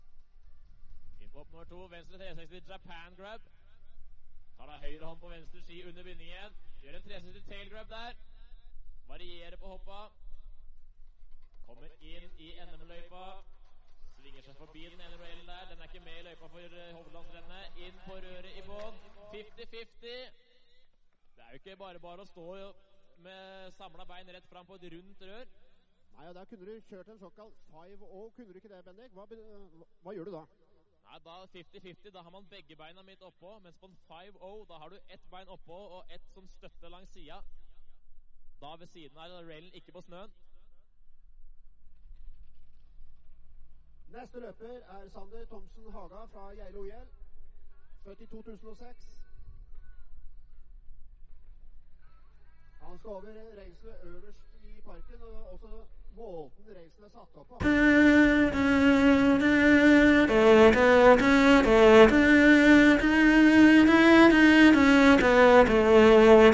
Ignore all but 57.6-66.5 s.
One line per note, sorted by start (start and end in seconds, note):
57.62 58.52 D4
58.53 59.40 C#4
59.40 60.28 D4
60.28 60.73 A3
60.73 61.18 B3
61.20 61.64 C#4
61.64 62.09 A3
62.09 62.99 D4
63.00 63.87 D#4
63.87 64.30 E4
64.30 64.74 D#4
64.74 65.18 C#4
65.21 65.66 B3
65.67 66.53 A3